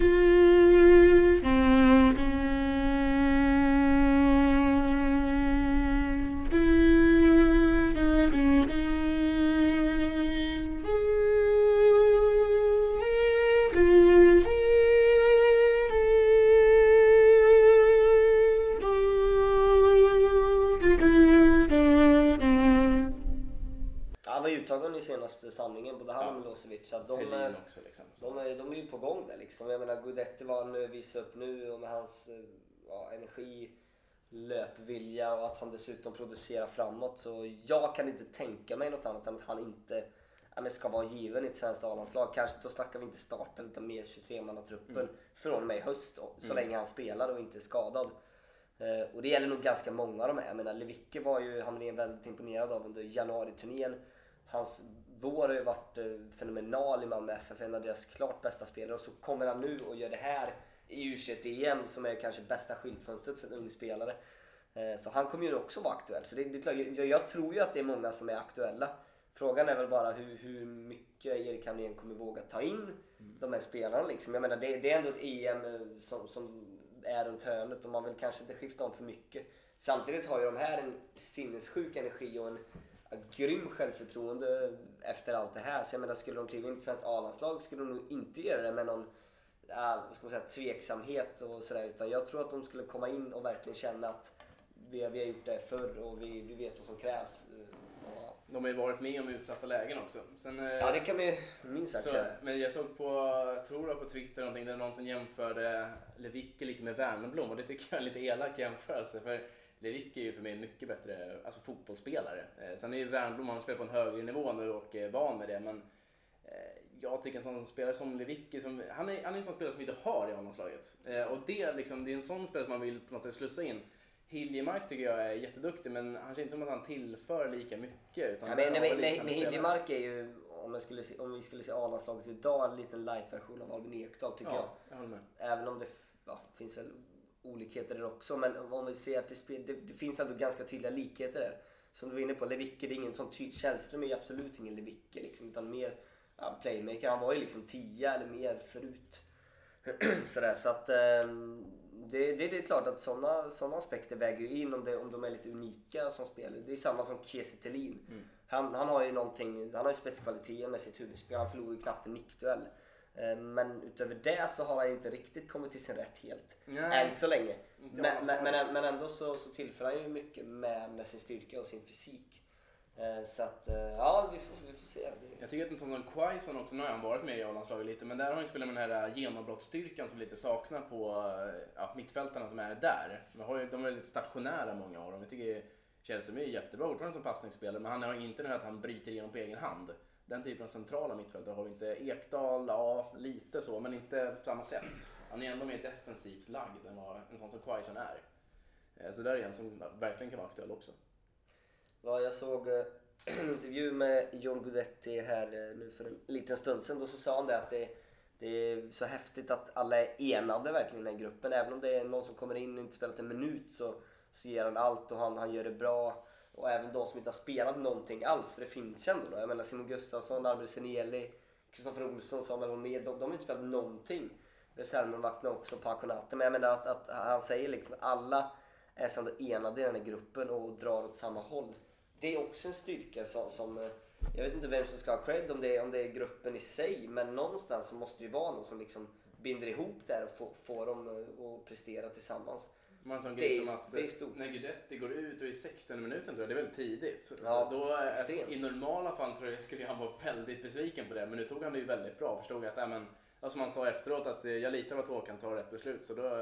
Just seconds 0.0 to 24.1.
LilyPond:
\new Staff \with { instrumentName = "viola" } { \time 4/4 \tempo 4 = 83 f'2 c'4 cis'4~ | cis'1~ | cis'4 e'2 dis'8 cis'8 | dis'2. gis'4~ |
gis'2 ais'4 f'4 | ais'2 a'2~ | a'2 g'2~ | g'8. f'16 e'4 d'4 c'4 | }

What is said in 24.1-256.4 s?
Ja, han var ju uttagen i senaste samlingen, både han och Ja. Milosevic. Så de, eh, också liksom. Så. de, är, de är ju på gång där liksom. Jag menar Guidetti var han visade upp nu och med hans eh, ja, energi, löpvilja och att han dessutom producerar framåt. Så jag kan inte tänka mig något annat än att han inte men ska vara given i ett svenskt A-landslag. Kanske då snackar vi inte starten utan mer 23-mannatruppen från och med i höst. och- Så länge han spelar och inte är skadad. Eh, och det gäller nog ganska många av de här. Jag menar Lewicki var ju Hamrén väldigt imponerad av under januari-turnén. Hans vår har ju varit eh, fenomenal i Malmö FF, en av deras klart bästa spelare. Och så kommer han nu och gör det här i U21-EM som är kanske bästa skyltfönstret för en ung spelare. Eh, så han kommer ju också vara aktuell. Så det, det jag, jag tror ju att det är många som är aktuella. Frågan är väl bara hur, hur mycket Erik Hamrén kommer våga ta in mm. de här spelarna. Liksom. Jag menar, det, det, är ändå ett EM som, som är runt hörnet och man vill kanske inte skifta om för mycket. Samtidigt har ju de här en sinnessjuk energi och en grym självförtroende efter allt det här. Så jag menar, skulle de kliva in i svenskt A-landslag skulle de nog inte göra det med någon äh, ska man säga, tveksamhet och sådär. Utan jag tror att de skulle komma in och verkligen känna att vi, vi har gjort det förr och vi, vi vet vad som krävs. Eh, de har ju varit med om utsatta lägen också. Sen, eh, ja, det kan vi minst sagt säga. Men jag såg på, jag tror det på Twitter någonting, där någon som jämförde Lewicki lite med Wernbloom och det tycker jag är en lite elak jämförelse. För Lewicki är ju för mig en mycket bättre alltså fotbollsspelare. Eh, sen är ju Wernbloom, han spelar på en högre nivå nu och är van med det. Men eh, jag tycker en sån spelare som Lewicki, som, han, är, han är en sån spelare som vi inte har i A-landslaget. Och det, liksom, det är en sån spelare som man vill på något sätt slussa in. Hiljemark tycker jag är jätteduktig men han känns inte som att han tillför lika mycket. Utan ja, men, nej, nej, men Hiljemark är ju, om, jag skulle se, om vi skulle se A-landslaget idag, en liten light-version av Albin Ekdal tycker ja, jag. jag. Även om det ja, finns väl olikheter där också. Men om vi ser till spel, det, det finns ändå ganska tydliga likheter där. Som du var inne på, Lewicki, det är ingen sån tydlig... Källström är ju absolut ingen Lewicki liksom, utan mer ja, playmaker. Han var ju liksom 10 eller mer förut. Sådär, så att um, det, det, det, är klart att sådana såna aspekter väger ju in om, det, om de är lite unika som spelare. Det är samma som Kiese Thelin. Mm. Han, han har ju någonting, han har ju spetskvaliteter med sitt huvudspel. Han förlorar ju knappt en nickduell. Eh, men utöver det så har han ju inte riktigt kommit till sin rätt helt. Nej. Än så länge. Men, men, men, men, ändå så, så tillför han ju mycket med, med sin styrka och sin fysik. Eh, så att, eh, ja vi får, vi får se. Jag tycker att en sån som Quaison också, nu har han varit med i A-landslaget lite, men där har han ju spelat med den här eh, genombrottsstyrkan som vi lite saknar på ja, mittfältarna som är där. De, har ju, de är lite stationära många av dem. Jag tycker Källström är jättebra fortfarande som passningsspelare, men han har inte den här att han bryter igenom på egen hand. Den typen av centrala mittfältare har vi inte. Ekdal, ja lite så, men inte på samma sätt. Han är ändå mer defensivt lagd än vad en sån som Quaison är. Så där är en som verkligen kan vara aktuell också. Ja, jag såg eh, en intervju med John Guidetti här eh, nu för en liten stund sedan. Då så sa han det att det, det är så häftigt att alla är enade verkligen i den här gruppen. Även om det är någon som kommer in och inte spelat en minut så, så ger han allt och han, han gör det bra. Och även de som inte har spelat någonting alls, för det finns ju ändå. Jag menar Simon Gustafsson, Albert Seneli, Kristoffer Olsson, Samuel Holmér, de, de har inte spelat någonting. Reservmålvakterna också, Paconate. Men jag menar att, att han säger liksom alla är så enade i den här gruppen och drar åt samma håll det är också en styrka som, som eh, jag vet inte vem som ska ha cred om det, är, om det är gruppen i sig men någonstans så måste det ju vara någon som liksom binder ihop det här och får, får dem eh, att prestera tillsammans. Man sån det, är, som att, är. När Guidetti går ut och i 16 minuten tror jag, det är väldigt tidigt. Ja, då, alltså, I normala fall tror jag skulle han vara väldigt besviken på det men nu tog han det ju väldigt bra. Förstod att, äh, men, som han sa efteråt att jag litar på att Håkan tar rätt beslut så då